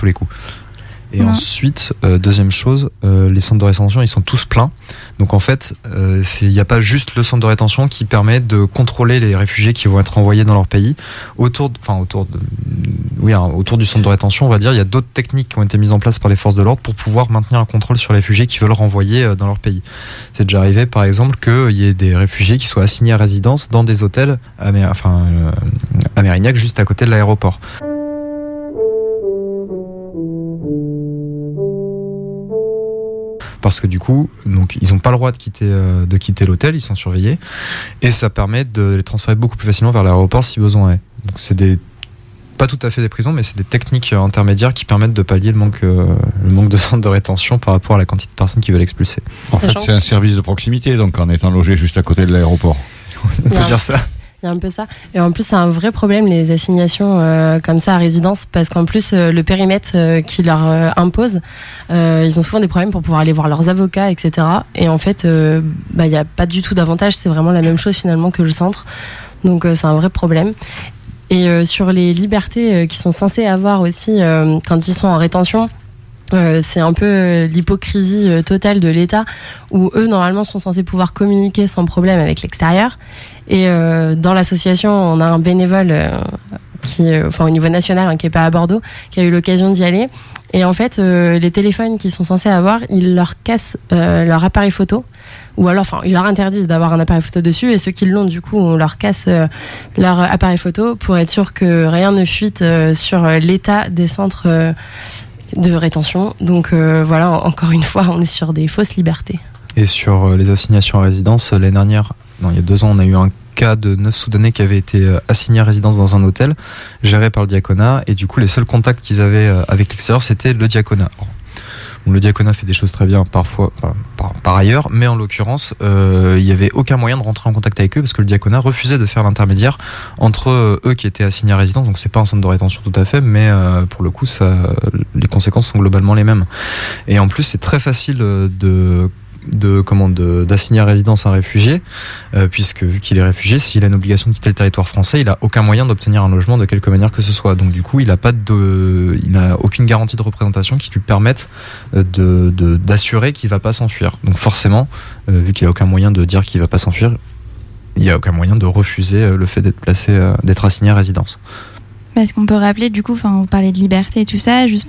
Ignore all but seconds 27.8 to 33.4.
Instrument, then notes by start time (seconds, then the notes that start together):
tuba
27.80 D4
28.75 A3
29.21 G3
29.68 F#3
30.13 E3
30.61 D3
31.55 G3
32.49 A3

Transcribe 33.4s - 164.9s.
Parce que du coup, ils n'ont pas le droit de quitter, euh, de quitter l'hôtel, ils sont surveillés. Et ça permet de les transférer beaucoup plus facilement vers l'aéroport si besoin est. Donc c'est des pas tout à fait des prisons, mais c'est des techniques euh, intermédiaires qui permettent de pallier le manque, euh, le manque de centres de rétention par rapport à la quantité de personnes qui veulent expulser. En fait, c'est un service de proximité, donc en étant logé juste à côté de l'aéroport. On peut dire ça. Il y a un peu ça. Et en plus, c'est un vrai problème, les assignations euh, comme ça à résidence, parce qu'en plus, euh, le périmètre euh, qui leur euh, impose, euh, ils ont souvent des problèmes pour pouvoir aller voir leurs avocats, etc. Et en fait, euh, bah, il n'y a pas du tout d'avantage, c'est vraiment la même chose finalement que le centre. Donc, euh, c'est un vrai problème. Et euh, sur les libertés euh, qui sont censés avoir aussi quand ils sont en rétention, c'est un peu l'hypocrisie totale de l'État, où eux, normalement, sont censés pouvoir communiquer sans problème avec l'extérieur. Et dans l'association, on a un bénévole qui, enfin au niveau national, hein, qui est pas à Bordeaux, qui a eu l'occasion d'y aller. Et en fait, les téléphones qu'ils sont censés avoir, ils leur cassent leur appareil photo, ou alors, enfin, ils leur interdisent d'avoir un appareil photo dessus. Et ceux qui l'ont, du coup, on leur casse euh, leur appareil photo pour être sûr que rien ne fuite euh, sur l'état des centres euh, de rétention. Donc voilà, en- encore une fois, on est sur des fausses libertés. Et sur les assignations à résidence, l'année dernière, il y a deux ans, on a eu un cas de neuf Soudanais qui avaient été assignés à résidence dans un hôtel géré par le diaconat. Et du coup, les seuls contacts qu'ils avaient avec l'extérieur, c'était le diaconat. Le diaconat fait des choses très bien parfois, par, ailleurs, mais en l'occurrence, euh, il n'y avait aucun moyen de rentrer en contact avec eux parce que le diaconat refusait de faire l'intermédiaire entre euh, eux qui étaient assignés à résidence. Donc c'est pas un centre de rétention tout à fait, mais euh, pour le coup, ça, les conséquences sont globalement les mêmes. Et en plus, c'est très facile de de comment d'assigner à résidence un réfugié euh, puisque vu qu'il est réfugié s'il a une obligation de quitter le territoire français il a aucun moyen d'obtenir un logement de quelque manière que ce soit. Donc du coup il a pas de il n'a aucune garantie de représentation qui lui permette euh, de d'assurer qu'il va pas s'enfuir. Donc forcément euh, vu qu'il a aucun moyen de dire qu'il va pas s'enfuir il y a aucun moyen de refuser le fait d'être placé d'être assigné à résidence. Parce qu'on peut rappeler, du coup, enfin, vous parlez de liberté et tout ça, juste